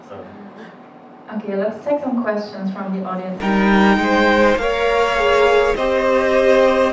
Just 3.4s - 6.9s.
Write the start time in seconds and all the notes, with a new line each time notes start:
3.40 G3 D#4 A#4 G5
3.97 G#3 C5
4.56 A#3 A#4 C#5 F5
5.16 G#4
5.75 C4 G4 C5 D#5